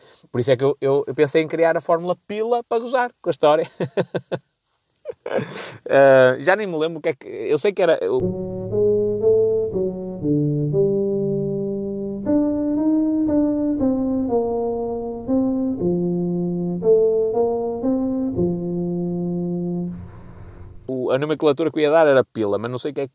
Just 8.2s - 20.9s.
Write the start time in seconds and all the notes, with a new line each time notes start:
8.20 F#3
8.70 G#3
9.20 A3
9.72 F#3
10.21 D3
10.71 G3
12.25 D4
12.76 D#4
13.27 D4
13.79 C4
14.28 A#3
15.27 C4
15.80 F3
16.82 A3
17.33 A#3
17.82 C4
18.36 F3